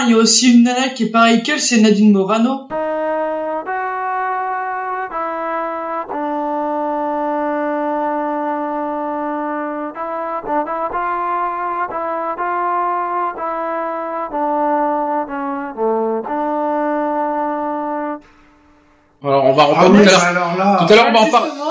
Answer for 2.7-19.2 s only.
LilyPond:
\new Staff \with { instrumentName = "trombone" } { \time 4/4 \tempo 4 = 124 dis'2 fis'2~ | fis'4 e'2 d'4~ | d'1~ | d'2. e'4 |
d'8 e'8 f'2 e'4 | f'2 e'2 | d'2 cis'4 a4 | d'1 | }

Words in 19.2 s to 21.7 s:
Alors, on va Ah reprendre oui, tout à l'heure. là, Tout à l'heure, on va en parler.